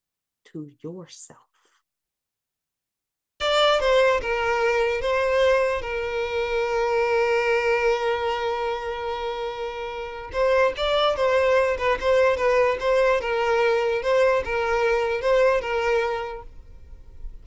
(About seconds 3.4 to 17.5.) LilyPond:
\new Staff \with { instrumentName = "violin" } { \time 4/4 \tempo 4 = 147 d''4 c''4 ais'2 | c''2 ais'2~ | ais'1~ | ais'1~ |
ais'4 c''4 d''4 c''4~ | c''8 b'8 c''4 b'4 c''4 | ais'2 c''4 ais'4~ | ais'4 c''4 ais'2 | }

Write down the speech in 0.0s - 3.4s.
to yourself.